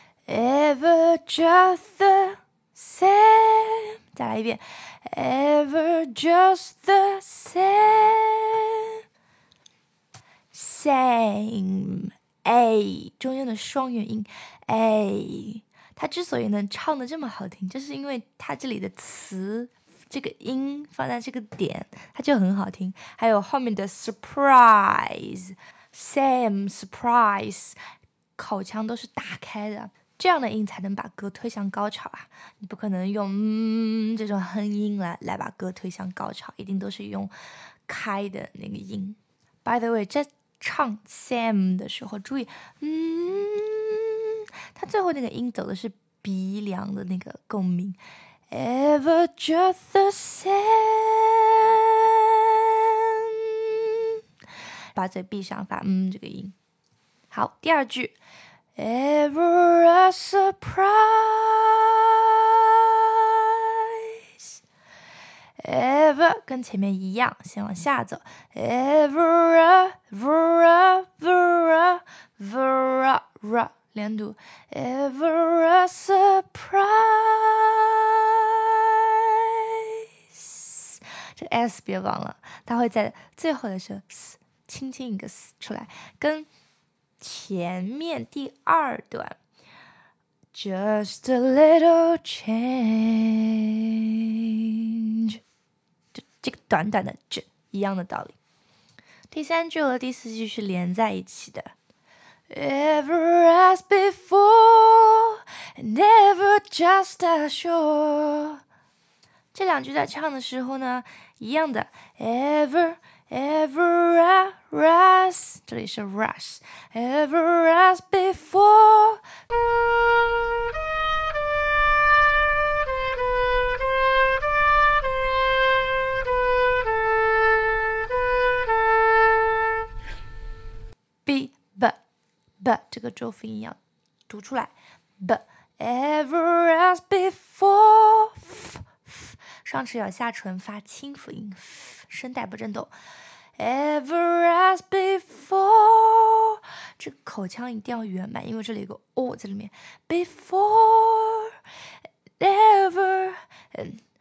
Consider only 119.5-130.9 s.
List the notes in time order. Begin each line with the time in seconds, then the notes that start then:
119.50 A#4
120.72 D#5
121.33 D5
122.86 C5
123.16 B4
123.79 C5
124.41 D5
125.02 C5
126.25 B4
126.84 A4
128.09 B4
128.66 A4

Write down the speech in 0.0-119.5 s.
ever just the same，再来一遍，ever just the same same a 中间的双元音 a，它之所以能唱的这么好听，就是因为它这里的词。这个音放在这个点，它就很好听。还有后面的 surprise、same、surprise，口腔都是打开的，这样的音才能把歌推向高潮啊！你不可能用嗯这种哼音来来把歌推向高潮，一定都是用开的那个音。By the way，在 唱 Sam 的时候，注意，嗯，它最后那个音走的是鼻梁的那个共鸣。Ever just the same，把嘴闭上，发嗯这个音。好，第二句，Ever a surprise。ever 跟前面一样，先往下走。ever a vera vera vera ra 连读。ever a surprise。这个 s 别忘了，它会在最后的时候 s 轻轻一个 s 出来，跟前面第二段。Just a little change，就这个短短的这一样的道理。第三句和第四句是连在一起的。Ever as before, never just as sure。这两句在唱的时候呢，一样的。Ever, ever as，这里是 rush，ever as before,